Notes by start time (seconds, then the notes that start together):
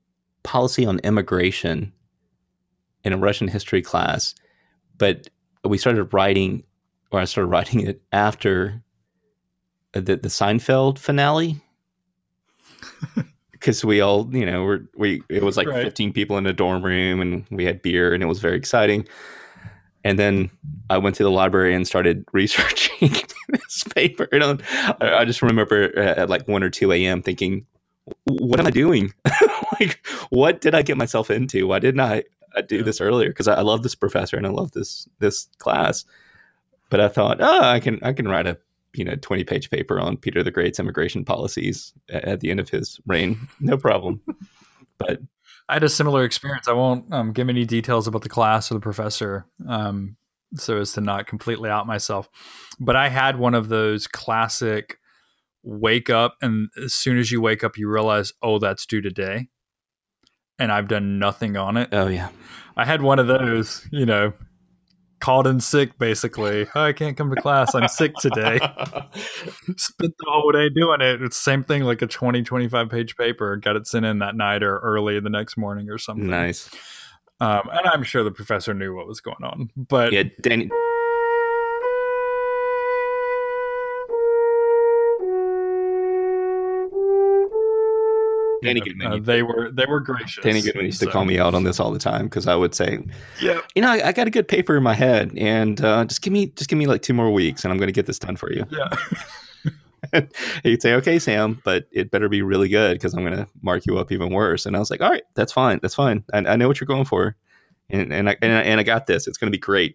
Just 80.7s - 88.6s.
80.70 A#4
81.81 B4
84.09 A#4
85.19 F#4
86.92 G4
87.51 A4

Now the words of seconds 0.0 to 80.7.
policy on immigration in a Russian history class, but we started writing, or I started writing it after Uh, the the Seinfeld finale. Because we all, you know, we're, we it was like Right. 15 people in a dorm room, and we had beer, and it was very exciting. And then I went to the library and started researching this paper. And I, I just remember at at like one or two a.m. thinking, "What am I doing? like, what did I get myself into? Why didn't I, I do Yeah. this earlier? Because I, I love this professor and I love this this class." But I thought, "Oh, I can I can write a you know 20 page paper on Peter the Great's immigration policies at, at the end of his reign, no problem." but I had a similar experience. I won't um, give any details about the class or the professor, um, so as to not completely out myself. But I had one of those classic wake up, and as soon as you wake up, you realize, oh, that's due today, and I've done nothing on it. oh yeah, I had one of those, you know, called in sick, basically. Oh, I can't come to class. I'm sick today. Spent the whole day doing it. It's the same thing like a 20, 25 page paper. Got it sent in that night or early the next morning or something. nice. Um, and I'm sure the professor knew what was going on, but Yeah, Danny you